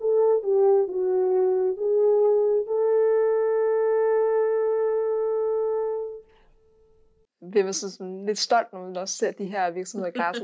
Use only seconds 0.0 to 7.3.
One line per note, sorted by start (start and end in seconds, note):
0.00 0.42 A4
0.42 0.87 G4
0.87 1.77 F#4
1.77 2.66 G#4
2.66 6.24 A4